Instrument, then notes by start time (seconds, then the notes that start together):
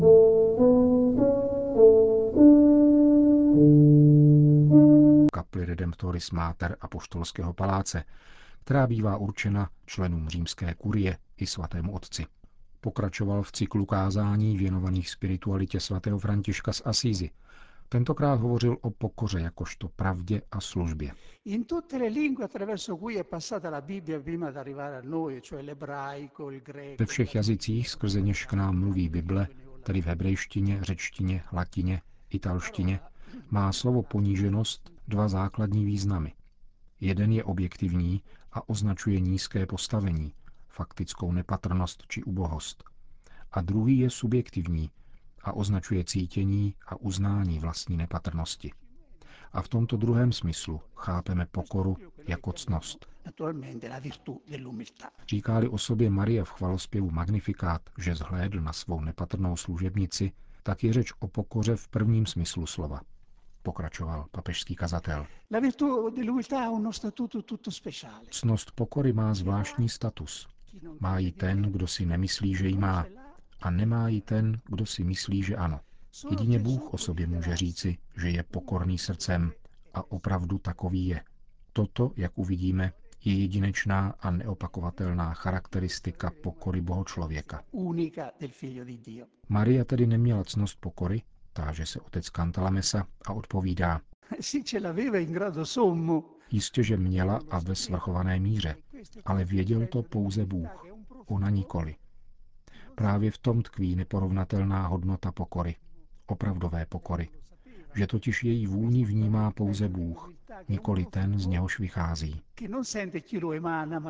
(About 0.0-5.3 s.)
tuba
0.00 A3
0.57 B3
1.17 C#4
1.74 A3
2.36 D4
3.53 D3
4.70 D4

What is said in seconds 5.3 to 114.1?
kapli Redemptoris Mater a poštolského paláce, která bývá určena členům římské kurie i svatému otci. Pokračoval v cyklu kázání věnovaných spiritualitě svatého Františka z Asízy. Tentokrát hovořil o pokoře jakožto pravdě a službě. Ve všech jazycích, skrze něž k nám mluví Bible, tedy v hebrejštině, řečtině, latině, italštině, má slovo poníženost dva základní významy. Jeden je objektivní a označuje nízké postavení, faktickou nepatrnost či ubohost. A druhý je subjektivní a označuje cítění a uznání vlastní nepatrnosti. A v tomto druhém smyslu chápeme pokoru jako cnost. Říkáli o sobě Marie v chvalospěvu Magnifikát, že zhlédl na svou nepatrnou služebnici, tak je řeč o pokoře v prvním smyslu slova. Pokračoval papežský kazatel. Cnost pokory má zvláštní status. Má ji ten, kdo si nemyslí, že ji má, a nemá ji ten, kdo si myslí, že ano. Jedině Bůh o sobě může říci, že je pokorný srdcem a opravdu takový je. Toto, jak uvidíme, je jedinečná a neopakovatelná charakteristika pokory Boho člověka. Maria tedy neměla cnost pokory, táže se otec Cantalamessa a odpovídá. Jistě, že měla a ve svrchované míře, ale věděl to pouze Bůh, ona nikoli. Právě v tom tkví neporovnatelná hodnota pokory, opravdové pokory, že totiž její vůni vnímá pouze Bůh, nikoli ten, z něhož vychází.